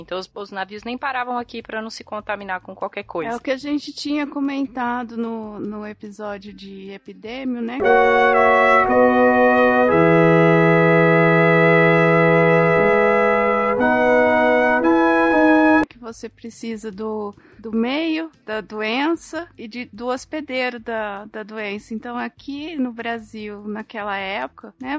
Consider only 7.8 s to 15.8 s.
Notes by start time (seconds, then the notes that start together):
7.80 A#3 F#4 C#5 F#5
8.33 E5
8.87 B3 B4 D#5
9.87 E3 G#4 E5
12.77 G#3
13.77 B3 D#4 F#5
14.80 E4 G#5
15.31 D#4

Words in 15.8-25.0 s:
Que você precisa do, do meio da doença e de, do hospedeiro da, da doença. Então, aqui no Brasil, naquela época, né?